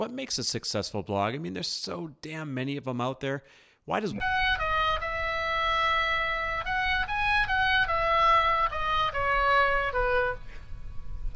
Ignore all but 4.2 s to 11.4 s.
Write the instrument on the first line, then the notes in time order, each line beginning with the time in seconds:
oboe
4.20 F#5
4.58 D#5
5.00 E5
6.65 F#5
7.07 G#5
7.47 F#5
7.87 E5
8.71 D#5
9.13 C#5
9.93 B4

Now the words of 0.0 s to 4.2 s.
What makes a successful blog? I mean, there's so damn many of them out there. Why does yeah.